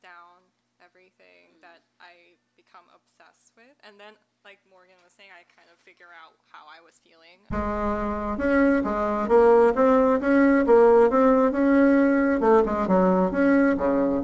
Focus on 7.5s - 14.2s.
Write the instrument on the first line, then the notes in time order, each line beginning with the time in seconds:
bassoon
7.51 G#3
8.37 C#4
8.84 G#3
9.28 A#3
9.75 C4
10.20 C#4
10.66 A#3
11.09 C4
11.51 C#4
12.40 A3
12.65 G#3
12.87 F#3
13.31 C#4
13.77 C#3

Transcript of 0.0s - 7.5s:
down everything that I become obsessed with, and then, like Morgan was saying, I kind of figure out how I was feeling